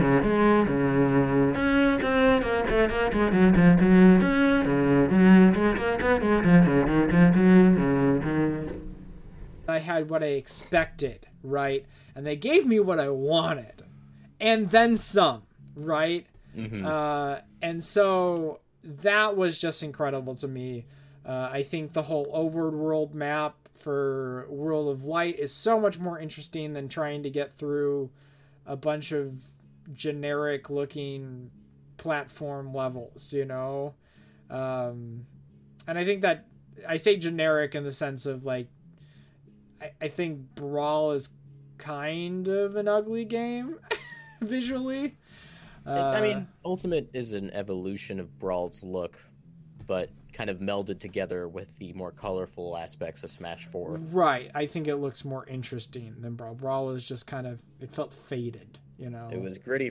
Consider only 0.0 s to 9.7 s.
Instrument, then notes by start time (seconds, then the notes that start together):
cello
0.00 C#3
0.22 G#3
0.67 C#3
1.55 C#4
2.02 C4
2.42 A#3
2.69 A3
2.89 A#3
3.12 G#3
3.32 F#3
3.56 F3
3.80 F#3
4.21 C#4
4.65 C#3
5.09 F#3
5.54 G#3
5.77 A#3
6.01 B3
6.21 G#3
6.44 F3
6.66 C#3
6.86 D#3
7.11 F3
7.34 F#3
7.76 C#3
8.23 D#3